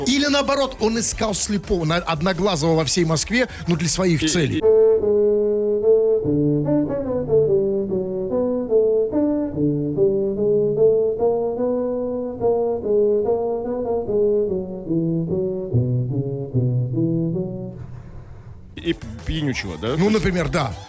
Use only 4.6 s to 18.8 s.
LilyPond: \new Staff \with { instrumentName = "tuba" } { \time 4/4 \tempo 4 = 146 a4 gis2 a4 | d4 d'8 cis'8 b8 a8 g4 | fis4 b4 a4 d'4 | d4 g4 gis4 a4 |
ais4 b2 ais4 | gis4 ais4 b8 ais8 gis4 | fis4 e4 fis4 b,4 | cis4 b,4 e4 fis4 | }